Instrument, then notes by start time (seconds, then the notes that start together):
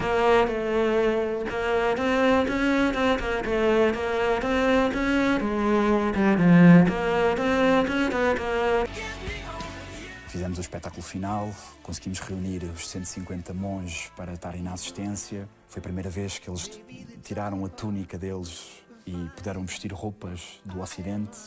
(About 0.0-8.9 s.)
cello
0.00 A#3
0.47 A3
1.49 A#3
1.97 C4
2.47 C#4
2.94 C4
3.19 A#3
3.44 A3
3.94 A#3
4.42 C4
4.93 C#4
5.40 G#3
6.15 G3
6.37 F3
6.88 A#3
7.37 C4
7.87 C#4
8.11 B3
8.37 A#3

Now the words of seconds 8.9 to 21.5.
Fizemos o espetáculo final, conseguimos reunir os 150 monges para estarem na assistência. Foi a primeira vez que eles tiraram a túnica deles e puderam vestir roupas do Ocidente.